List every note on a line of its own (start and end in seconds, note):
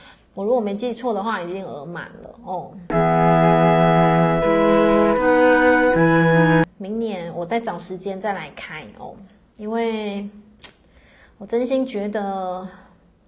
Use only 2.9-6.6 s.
2.90 4.42 E3
2.90 4.42 B3
2.90 4.40 G#4
2.90 5.15 E5
4.40 5.16 G#3
4.40 5.17 E4
4.40 6.64 B4
5.16 5.91 B3
5.16 5.91 D#4
5.16 5.95 F#5
5.91 6.64 E3
5.91 6.28 E4
5.91 6.64 G#5
6.31 6.64 D#4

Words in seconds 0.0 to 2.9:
我如果没记错的话，已经额满了哦。